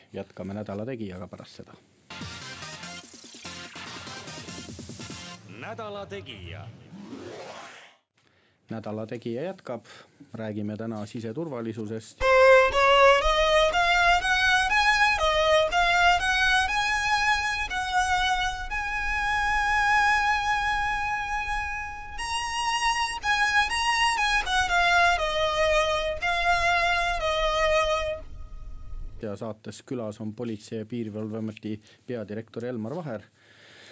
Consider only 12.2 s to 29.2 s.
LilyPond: \new Staff \with { instrumentName = "violin" } { \time 4/4 \tempo 4 = 120 c''4 cis''4 dis''4 f''4 | fis''4 gis''4 dis''4 f''4 | fis''4 gis''2 fis''4~ | fis''4 gis''2.~ |
gis''1 | ais''2 gis''4 ais''4 | gis''8 fis''8 f''4 dis''2 | f''2 dis''2 | }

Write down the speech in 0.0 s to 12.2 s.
jätkame Nädala Tegijaga pärast seda. nädala Tegija. Nädala Tegija jätkab, räägime täna siseturvalisusest